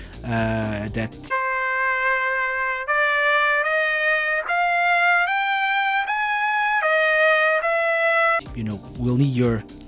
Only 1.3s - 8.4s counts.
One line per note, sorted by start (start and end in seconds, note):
1.30 2.87 C5
2.87 3.63 D5
3.63 4.42 D#5
4.48 5.27 F5
5.27 6.05 G5
6.06 6.82 G#5
6.82 7.61 D#5
7.62 8.39 E5